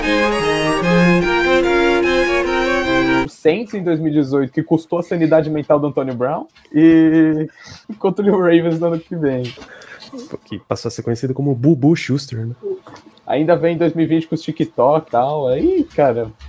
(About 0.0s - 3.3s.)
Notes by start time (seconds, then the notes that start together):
0.00 G#3 D#4 C5 G#5
0.22 G#4
0.31 C#5 A#5
0.39 D#3 D#5
0.65 G4
0.77 F3 C5 C#5 G#5
0.86 G#4
1.04 F4
1.20 A#3 A#4 G5
1.44 C4 C5
1.63 C#4 A#4 F5
2.02 C4 C5 G#5
2.25 A#3 C#5
2.44 C4 A#4 G5
2.64 C#5
2.84 C3 E4 C5
3.06 A#4